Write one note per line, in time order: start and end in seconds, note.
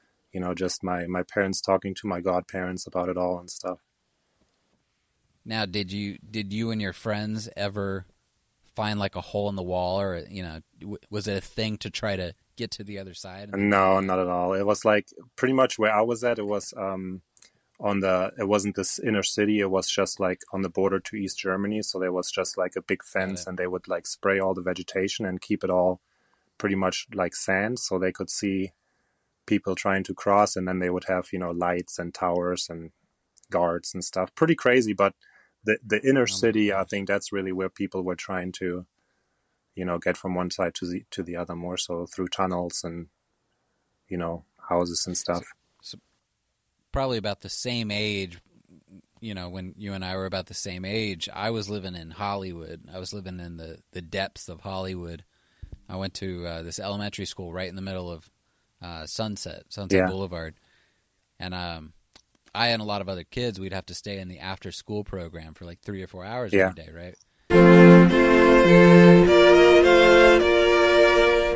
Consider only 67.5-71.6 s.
67.50 68.10 F3
67.50 68.07 A3
67.50 68.11 C4
67.50 68.07 F4
68.07 68.64 A3
68.07 68.65 C4
68.07 68.66 F4
68.07 69.25 C5
68.64 69.22 F3
68.64 71.55 F4
68.64 69.25 A4
69.26 69.82 A#3
69.26 69.82 A#4
69.26 69.54 D5
69.54 69.83 D#5
69.82 70.40 A3
69.82 70.39 C5
69.82 70.39 F5
70.39 71.55 A#3
70.39 71.55 A#4
70.39 71.55 D5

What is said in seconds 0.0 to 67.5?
you know just my my parents talking to my godparents about it all and stuff. Now, did you did you and your friends ever find like a hole in the wall or you know was it a thing to try to get to the other side? No, not at all. It was like pretty much where I was at. It was um, on the it wasn't this inner city it was just like on the border to east germany so there was just like a big fence and they would like spray all the vegetation and keep it all pretty much like sand so they could see people trying to cross and then they would have you know lights and towers and guards and stuff. Pretty crazy but the the inner oh city i think that's really where people were trying to you know get from one side to the to the other more so through tunnels and you know houses and stuff probably about the same age. You know, when you and I were about the same age, I was living in Hollywood. I was living in the the depths of Hollywood. I went to uh, this elementary school right in the middle of uh, Sunset, Sunset yeah. Boulevard, and um, I and a lot of other kids, we'd have to stay in the after school program for like three or four hours yeah. every day, right?